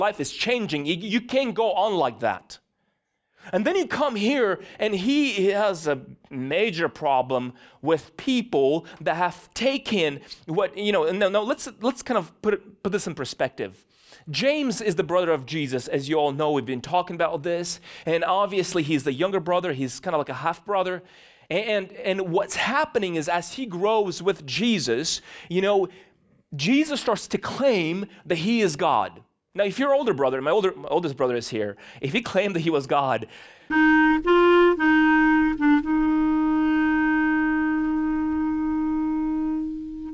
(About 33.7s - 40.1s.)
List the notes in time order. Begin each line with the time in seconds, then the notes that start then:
33.70 D#4
34.24 F4
34.76 D#4
35.58 D4
35.81 D#4